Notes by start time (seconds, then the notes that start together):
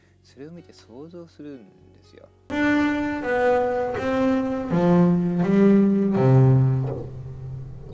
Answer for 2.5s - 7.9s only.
2.50 D4
3.22 B3
3.97 C4
4.71 F3
5.43 G3
6.16 C3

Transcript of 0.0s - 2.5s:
それを見て想像するんですよ。